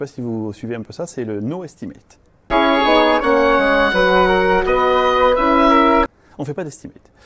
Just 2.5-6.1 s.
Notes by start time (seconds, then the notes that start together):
2.50 C#4 E4 G#4 C#5
2.84 B3 D#4
3.19 A#3 C#4 C#5 F#5
3.58 G#3
3.92 F#3 F#4 B4
4.27 A#4
4.64 B3 B4 D#5
5.35 C#4 E4 E5
5.69 A#4